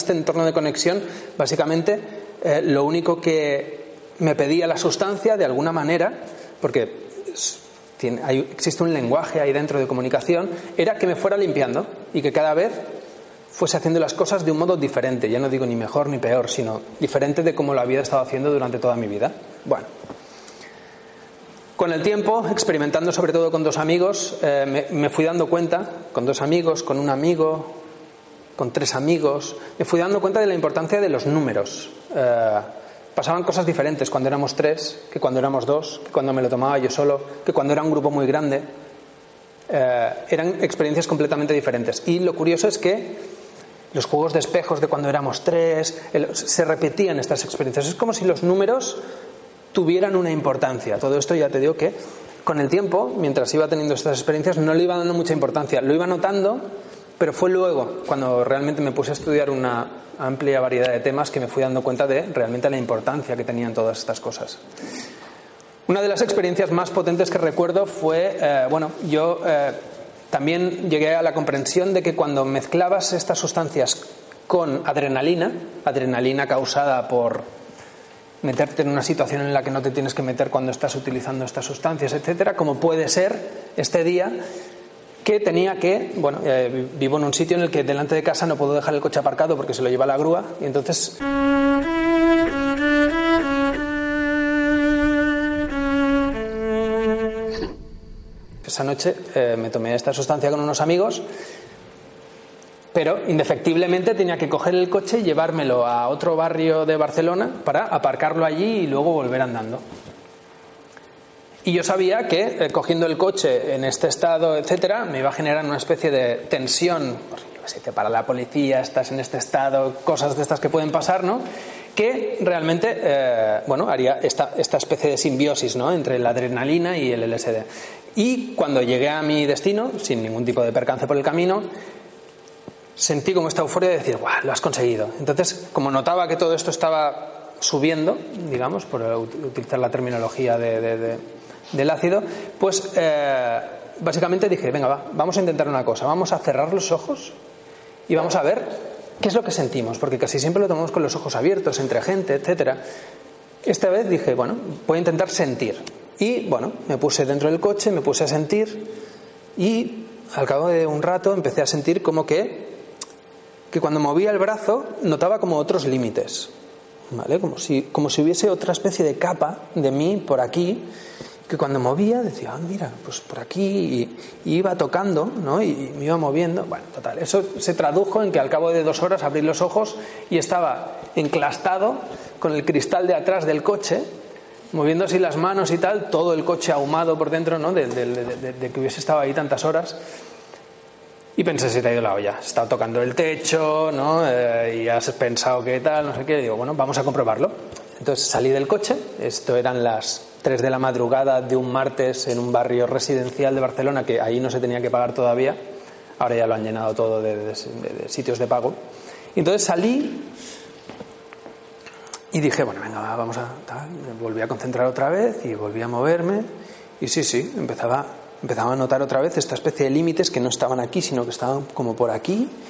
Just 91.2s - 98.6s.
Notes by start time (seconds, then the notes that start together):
91.20 C#4
91.82 E4
92.49 C#4
92.77 D4
93.10 E4
93.41 C#4
93.75 D4
95.70 C#4
96.32 A3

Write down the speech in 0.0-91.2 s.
este entorno de conexión, básicamente, lo único que me pedía la sustancia, de alguna manera, porque existe un lenguaje ahí dentro de comunicación, era que me fuera limpiando y que cada vez fuese haciendo las cosas de un modo diferente, ya no digo ni mejor ni peor, sino diferente de como lo había estado haciendo durante toda mi vida. Bueno, con el tiempo, experimentando sobre todo con dos amigos, eh, me, fui dando cuenta, con dos amigos, con un amigo, con tres amigos, me fui dando cuenta de la importancia de los números. Eh, pasaban cosas diferentes cuando éramos tres, que cuando éramos dos, que cuando me lo tomaba yo solo, que cuando era un grupo muy grande. Eh, eran experiencias completamente diferentes. Y lo curioso es que los juegos de espejos de cuando éramos tres, se repetían estas experiencias. Es como si los números tuvieran una importancia. Todo esto ya te digo que con el tiempo, mientras iba teniendo estas experiencias, no le iba dando mucha importancia. Lo iba notando, pero fue luego, cuando realmente me puse a estudiar una amplia variedad de temas, que me fui dando cuenta de realmente la importancia que tenían todas estas cosas. Una de las experiencias más potentes que recuerdo fue, eh, bueno, yo eh, también llegué a la comprensión de que cuando mezclabas estas sustancias con adrenalina, adrenalina causada por meterte en una situación en la que no te tienes que meter cuando estás utilizando estas sustancias, etcétera, como puede ser este día, que tenía que, bueno, eh, vivo en un sitio en el que delante de casa no puedo dejar el coche aparcado porque se lo lleva la grúa y entonces